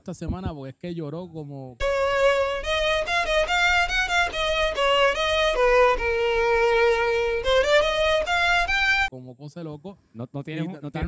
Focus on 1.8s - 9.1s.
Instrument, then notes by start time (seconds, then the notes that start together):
violin
1.80 C#5
2.63 D#5
3.06 F5
3.25 D#5
3.47 F5
3.88 F#5
4.08 F5
4.32 D#5
4.75 C#5
5.14 D#5
5.55 B4
5.97 A#4
7.43 C5
7.63 D5
7.81 D#5
8.26 F5
8.67 G5